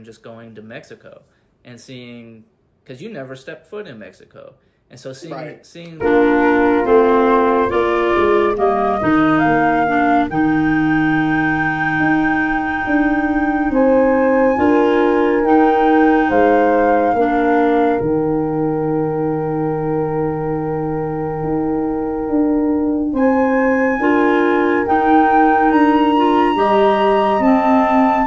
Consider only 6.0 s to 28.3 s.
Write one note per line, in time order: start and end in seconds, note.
6.00 6.85 A#3
6.00 6.84 D4
6.00 7.72 F4
6.00 6.85 A#4
6.84 7.71 A3
6.84 7.69 C4
6.84 7.70 C5
7.69 8.15 A#3
7.69 8.54 F4
7.69 13.72 A#4
7.69 8.55 D5
8.16 8.57 G#3
8.56 9.00 G3
8.56 8.99 A#3
8.56 9.39 D#5
9.01 9.44 D#3
9.01 9.86 D#4
9.39 10.29 A#3
9.39 10.24 F5
9.87 10.30 D4
10.29 11.99 D#3
10.29 14.56 D#4
10.29 13.72 G5
11.99 12.85 D#4
12.86 13.70 D4
13.70 14.56 C4
13.70 14.58 C5
13.70 15.45 G#5
14.56 15.42 D4
14.56 15.42 F4
14.56 16.29 A#4
15.42 16.28 D#4
15.42 17.16 D#4
15.42 16.30 G5
16.29 17.13 G#3
16.29 17.14 C5
16.29 18.00 F5
17.13 17.99 A#3
17.13 18.00 D4
17.13 23.12 A#4
18.00 21.43 D#3
18.00 24.00 D#4
18.00 23.14 G5
21.43 22.28 D#4
22.29 23.13 D4
23.12 23.98 C4
23.12 23.98 C5
23.12 24.85 G#5
23.98 24.84 D4
23.98 24.86 F4
23.98 26.57 A#4
24.86 26.14 D#4
24.86 25.70 D#4
24.86 25.71 G5
25.70 26.56 D4
25.70 27.42 A#5
26.16 26.55 F4
26.55 27.39 G3
26.55 27.41 G4
26.55 28.26 D#5
27.39 28.25 C4
27.39 28.26 C4
27.39 28.26 A5